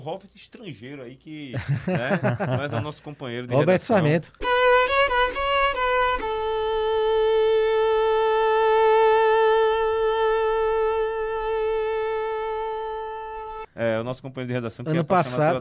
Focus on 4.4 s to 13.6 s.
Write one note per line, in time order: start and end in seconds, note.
4.43 4.87 B4
4.87 5.08 C#5
5.08 5.30 B4
5.35 5.74 C#5
5.74 6.19 B4
6.20 13.65 A4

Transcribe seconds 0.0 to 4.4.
Robert estrangeiro aí que, né? Mas é o nosso companheiro de Robert redação. Sarmento.